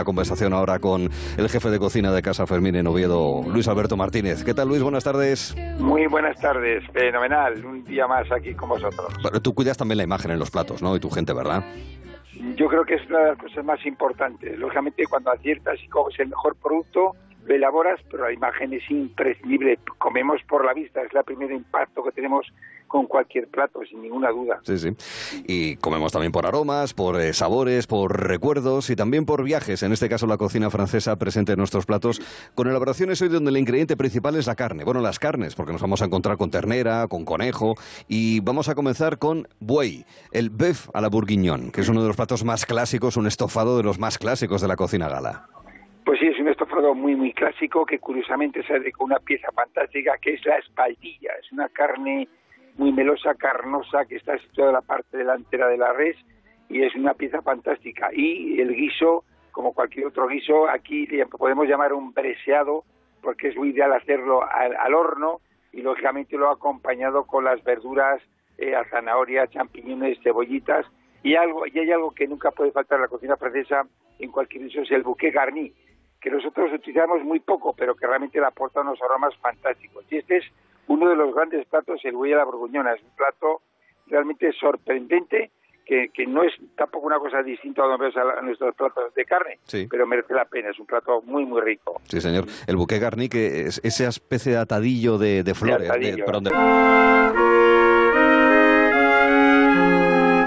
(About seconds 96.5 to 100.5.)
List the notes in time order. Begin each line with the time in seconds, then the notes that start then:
96.50 A3 C4 C5 F5
97.33 A#3 F4 A#4 C#5
98.11 C4 D#4 D#5
98.49 G#4
98.91 C#4 F5
99.27 F#5
99.68 F3 G#5
100.08 C4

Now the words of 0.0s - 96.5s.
la conversación ahora con el jefe de cocina de Casa Fermín en Oviedo, Luis Alberto Martínez. ¿Qué tal, Luis? Buenas tardes. Muy buenas tardes, fenomenal. Un día más aquí con vosotros. Bueno, tú cuidas también la imagen en los platos, ¿no? Y tu gente, ¿verdad? Yo creo que es una de las cosas más importantes. Lógicamente, cuando aciertas y coges el mejor producto, lo elaboras, pero la imagen es imprescindible. Comemos por la vista, es el primer impacto que tenemos con cualquier plato, sin ninguna duda. Sí, sí. Y comemos también por aromas, por eh, sabores, por recuerdos y también por viajes. En este caso, la cocina francesa presente en nuestros platos con elaboraciones hoy donde el ingrediente principal es la carne. Bueno, las carnes, porque nos vamos a encontrar con ternera, con conejo y vamos a comenzar con buey, el bœuf a la bourguignon, que es uno de los platos más clásicos, un estofado de los más clásicos de la cocina gala. Pues sí, es un estofado muy, muy clásico que curiosamente sale con una pieza fantástica que es la espaldilla. Es una carne muy melosa, carnosa, que está situada en la parte delantera de la res y es una pieza fantástica. Y el guiso, como cualquier otro guiso, aquí podemos llamar un breseado porque es muy ideal hacerlo al, al horno y lógicamente lo ha acompañado con las verduras, eh, a zanahoria, champiñones, cebollitas y algo y hay algo que nunca puede faltar en la cocina francesa en cualquier guiso es el bouquet garni que nosotros utilizamos muy poco pero que realmente le aporta unos aromas fantásticos y este es uno de los grandes platos, el buey a la borgoñona. Es un plato realmente sorprendente, que, que no es tampoco una cosa distinta a, a nuestros platos de carne, Sí. pero merece la pena. Es un plato muy, muy rico. Sí, señor. El bouquet garni, que es esa especie de atadillo de, de flores, atadillo, perdón, de